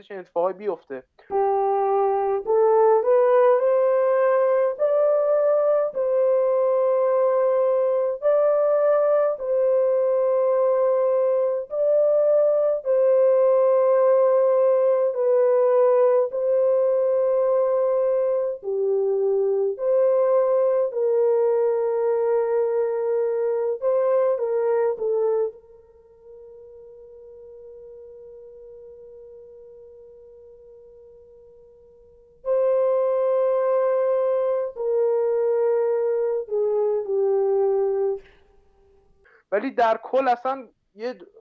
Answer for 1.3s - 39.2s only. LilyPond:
\new Staff \with { instrumentName = "horn" } { \time 4/4 \tempo 4 = 52 g'4 a'8 b'8 c''4 d''4 | c''2 d''4 c''4~ | c''4 d''4 c''2 | b'4 c''2 g'4 |
c''4 ais'2~ ais'8 c''8 | ais'8 a'8 ais'2.~ | ais'2. c''4~ | c''4 ais'4. gis'8 g'4 | }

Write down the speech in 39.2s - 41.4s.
ولی در کل اصلا یه